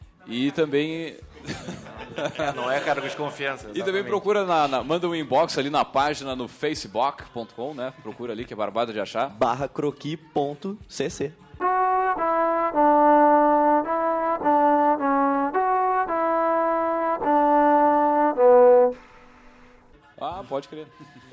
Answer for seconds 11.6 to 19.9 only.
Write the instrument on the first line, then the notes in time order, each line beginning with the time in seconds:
trombone
11.60 F#4
12.17 E4
12.73 D4
13.84 E4
14.43 D4
14.98 C#4
15.53 F#4
16.08 E4
17.24 D4
18.35 B3